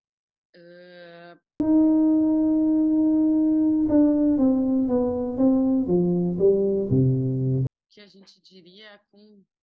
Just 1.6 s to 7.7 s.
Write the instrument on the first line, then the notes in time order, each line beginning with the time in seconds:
tuba
1.60 D#4
3.89 D4
4.38 C4
4.88 B3
5.37 C4
5.87 F3
6.38 G3
6.90 C3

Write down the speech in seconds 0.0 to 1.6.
Ah,